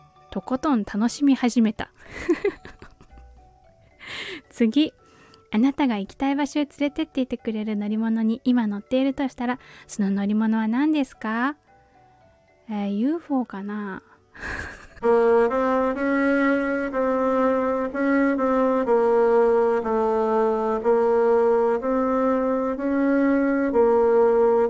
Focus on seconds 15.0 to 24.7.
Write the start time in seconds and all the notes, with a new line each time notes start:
15.02 A#3
15.49 C4
15.95 C#4
16.91 C4
17.93 C#4
18.37 C4
18.85 A#3
19.83 A3
20.83 A#3
21.80 C4
22.76 C#4
23.72 A#3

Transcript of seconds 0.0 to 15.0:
とことん楽しみ始めた。次。あなたが行きたい場所へ連れてっていてくれる乗り物に今乗っているとしたらその乗り物は何ですか？えー、UFO かな。